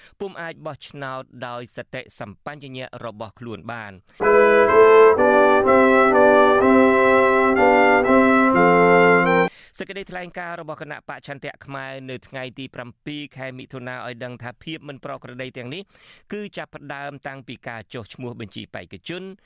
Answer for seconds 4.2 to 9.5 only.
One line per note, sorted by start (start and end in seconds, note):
4.20 4.68 G#3
4.20 5.17 E4
4.20 4.67 B4
4.20 4.68 B4
4.67 5.16 A3
4.67 5.15 A4
4.67 5.15 C5
5.15 5.64 B3
5.15 5.62 D4
5.15 8.51 G4
5.15 5.65 D5
5.62 6.09 C4
5.62 6.12 C4
5.62 6.13 E5
6.09 6.60 B3
6.09 6.57 D4
6.09 6.60 D5
6.60 7.55 C4
6.60 7.57 C4
6.60 7.55 E5
7.55 8.06 B3
7.55 8.03 D4
7.55 8.03 F5
8.03 9.48 C4
8.03 8.53 C4
8.03 8.51 E5
8.53 9.48 F3
8.53 9.24 A4
8.53 9.25 F5
9.24 9.48 A#4
9.24 9.48 G5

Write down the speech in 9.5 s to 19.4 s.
សេចក្តីថ្លែងការណ៍របស់គណៈបច្ឆន្ទៈខ្មែរនៅថ្ងៃទី 7ខែមិថុនាឲ្យដឹងថាភាពមិនប្រក្រតីទាំងនេះ គឺចាប់ផ្ដើមតាំងពីការចុះឈ្មោះបញ្ជីបេក្ខជន